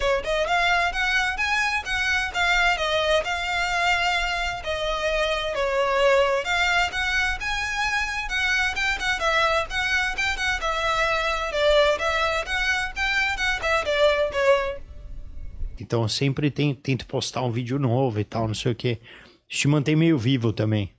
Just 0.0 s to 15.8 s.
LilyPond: \new Staff \with { instrumentName = "violin" } { \time 4/4 \tempo 4 = 130 cis''8 dis''8 f''4 fis''4 gis''4 | fis''4 f''4 dis''4 f''4~ | f''2 dis''2 | cis''2 f''4 fis''4 |
gis''2 fis''4 g''8 fis''8 | e''4 fis''4 g''8 fis''8 e''4~ | e''4 d''4 e''4 fis''4 | g''4 fis''8 e''8 d''4 cis''4 | }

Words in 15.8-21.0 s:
Então, eu sempre tem- tento postar um vídeo novo e tal, não sei o quê. Isso te mantém meio vivo também.